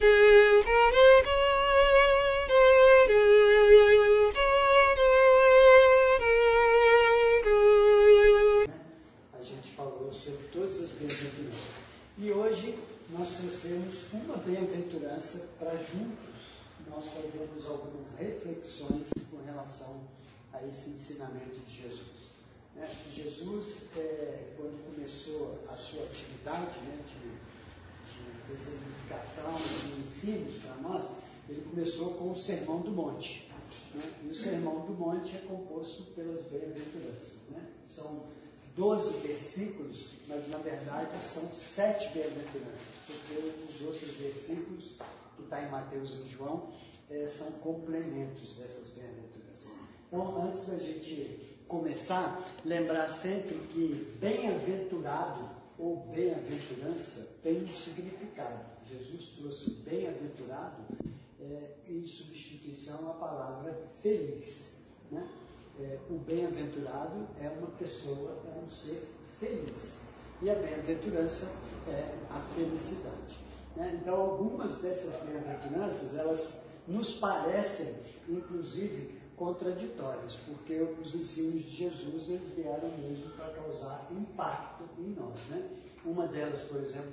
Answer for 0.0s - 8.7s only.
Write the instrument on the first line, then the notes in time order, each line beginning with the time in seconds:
violin
0.01 G#4
0.65 A#4
0.92 C5
1.24 C#5
2.48 C5
3.07 G#4
4.35 C#5
4.96 C5
6.19 A#4
7.43 G#4